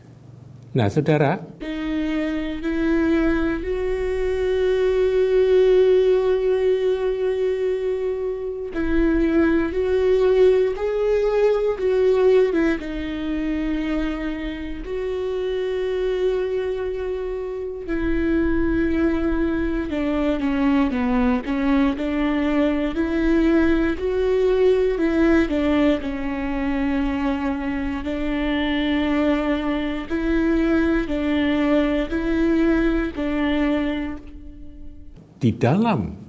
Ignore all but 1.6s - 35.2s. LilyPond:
\new Staff \with { instrumentName = "viola" } { \time 4/4 \tempo 4 = 59 dis'4 e'4 fis'2~ | fis'2. e'4 | fis'4 gis'4 fis'8. e'16 dis'4~ | dis'4 fis'2. |
e'2 d'8 cis'8 b8 cis'8 | d'4 e'4 fis'4 e'8 d'8 | cis'2 d'2 | e'4 d'4 e'4 d'4 | }